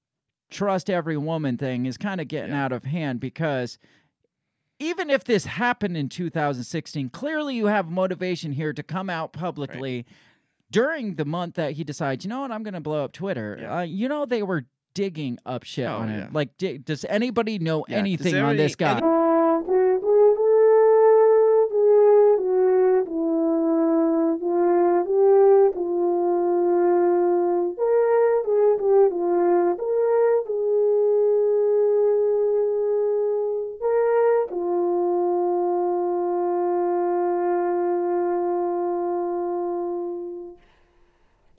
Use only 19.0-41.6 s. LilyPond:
\new Staff \with { instrumentName = "horn" } { \time 4/4 \tempo 4 = 89 e'4 fis'8 gis'8 a'2 | gis'4 fis'4 e'2 | f'4 g'4 f'2~ | f'4 ais'4 gis'8 g'8 f'4 |
ais'4 gis'2.~ | gis'2 ais'4 f'4~ | f'1~ | f'1 | }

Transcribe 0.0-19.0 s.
trust every woman thing is kind of getting Yeah. out of hand because even if this happened in 2016, clearly you have motivation here to come out publicly during the month that he decides, you know what, I'm going to blow up Twitter. Yeah. Uh, you know, they were digging up shit Oh, on him. yeah. Like, does anybody know anything on this guy?